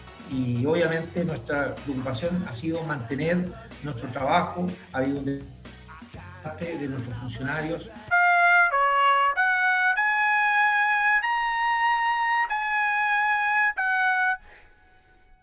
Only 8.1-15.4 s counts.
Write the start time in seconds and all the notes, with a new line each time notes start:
8.10 F5
8.71 C#5
9.36 F#5
9.96 G#5
11.22 A#5
12.49 G#5
13.76 F#5